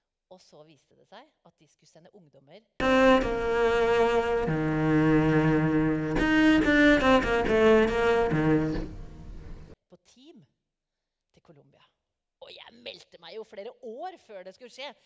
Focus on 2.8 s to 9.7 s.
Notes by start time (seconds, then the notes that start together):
2.80 C4
3.21 A#3
4.47 D#3
6.19 D#4
6.64 D4
7.00 C4
7.23 A#3
7.47 A3
7.88 A#3
8.32 D#3